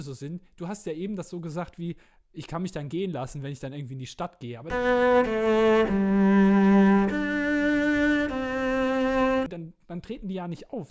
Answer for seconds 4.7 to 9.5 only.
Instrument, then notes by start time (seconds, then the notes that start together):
cello
4.70 B3
5.25 A3
5.88 G3
7.09 D4
8.29 C4